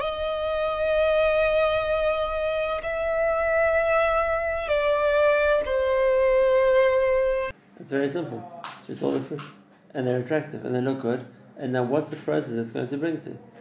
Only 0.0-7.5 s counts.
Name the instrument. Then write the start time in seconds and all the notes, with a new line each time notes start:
violin
0.00 D#5
2.83 E5
4.67 D5
5.65 C5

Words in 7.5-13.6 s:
It's very simple. She all the fruit, and they're attractive, and they look good. And now, what's the process it's going to bring to?